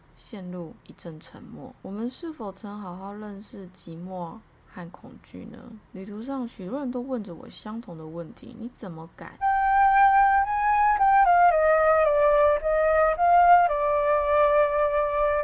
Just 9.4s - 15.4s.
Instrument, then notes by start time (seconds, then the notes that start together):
flute
9.40 G5
10.43 G#5
10.98 G5
11.25 F5
11.51 D#5
12.04 D5
12.61 D#5
13.16 F5
13.68 D5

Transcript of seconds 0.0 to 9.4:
陷入一阵沉默。我们是否曾好好认识寂寞？和恐惧呢？旅途上，许多人都问着我相同的问题：你怎么敢？